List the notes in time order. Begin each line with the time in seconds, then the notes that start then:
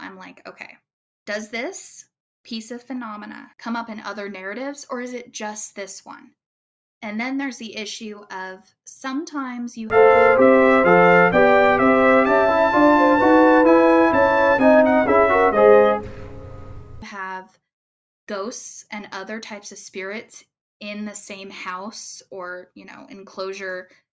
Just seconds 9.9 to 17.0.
9.90 A3 A4 C5 F5
10.13 A#3
10.36 C4 G4 E5
10.84 F3 A4 F5
11.32 B3 G4 D5 G5
11.78 C4 C5 E5
12.25 C#4 E5 A5
12.48 E4
12.72 D4 F4 D5
12.98 C5
13.17 D#4 F#4 B4
13.64 E4 G#5
14.12 C#4 C#5 A5
14.58 C4 D#4 D#5 G#5
14.85 F#5
15.05 C#4 E4 G#4 E5
15.29 F#4 A#4
15.51 G#3 G#4 C5 D#5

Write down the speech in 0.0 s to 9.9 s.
I'm like, okay, does this piece of phenomena come up in other narratives, or is it just this one? And then there's the issue of sometimes you